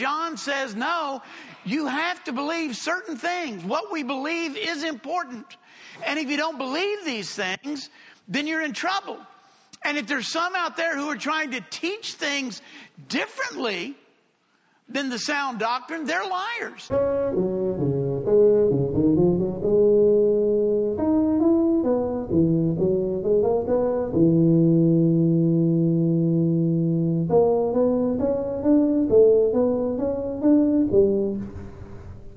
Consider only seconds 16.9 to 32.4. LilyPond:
\new Staff \with { instrumentName = "tuba" } { \time 4/4 \tempo 4 = 133 cis'4 fis4 cis4 gis4 | cis8 dis8 f8 fis8 gis2~ | gis4 dis'4 e'4 b4 | e4 fis4 gis8 ais8 b4 |
e1~ | e2. ais4 | b4 cis'4 d'4 a4 | b4 cis'4 d'4 g4 | }